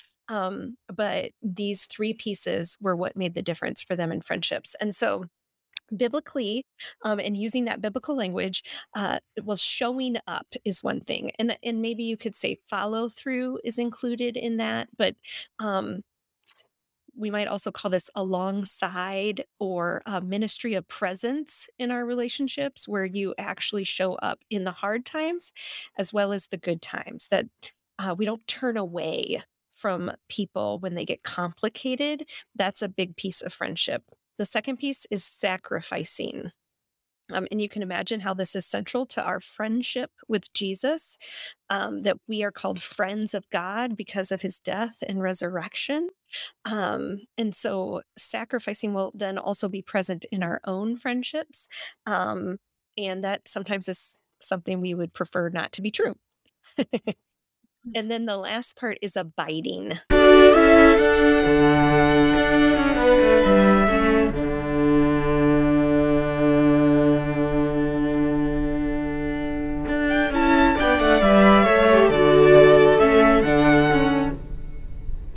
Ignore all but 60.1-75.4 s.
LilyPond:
<<
  \new Staff \with { instrumentName = "violin" } { \time 4/4 \tempo 4 = 135 d''4 e''4 fis''2~ | fis''2.~ fis''8 e''8~ | e''4. fis''2~ fis''8~ | fis''1~ |
fis''1~ | fis''2~ fis''8 g''8 a''4 | g''8 fis''8 e''2 d''4~ | d''4 e''4 fis''2 | }
  \new Staff \with { instrumentName = "violin" } { \time 4/4 a'1~ | a'2~ a'8 b'4.~ | b'8 a'2.~ a'8~ | a'1~ |
a'1~ | a'1 | d''2 cis''4 a'4~ | a'1 | }
  \new Staff \with { instrumentName = "viola" } { \time 4/4 fis'4 e'4 d'2~ | d'1~ | d'8 cis'4 d'2~ d'8~ | d'1~ |
d'1~ | d'2. e'4 | d'4 b'4 a'8 g'8 fis'4~ | fis'4 cis'4 d'4 cis'4 | }
  \new Staff \with { instrumentName = "cello" } { \time 4/4 d'4 cis'4 d'4 d4~ | d4 d'4 cis'8 b8 a8 g8~ | g8 a4 d2~ d8~ | d1~ |
d1~ | d2 d'4 cis'4 | b8 a8 g4 a4 d4~ | d4 a4 d2 | }
>>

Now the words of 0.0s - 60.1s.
Um, but these three pieces were what made the difference for them in friendships. And so, biblically um, and using that biblical language uh, well showing up is one thing and and maybe you could say follow through is included in that but um, we might also call this alongside or a ministry of presence in our relationships where you actually show up in the hard times as well as the good times that uh, we don't turn away from people when they get complicated. That's a big piece of friendship. The second piece is sacrificing. Um, and you can imagine how this is central to our friendship with Jesus, um, that we are called friends of God because of his death and resurrection. Um, and so sacrificing will then also be present in our own friendships. Um, and that sometimes is something we would prefer not to be true. and then the last part is abiding.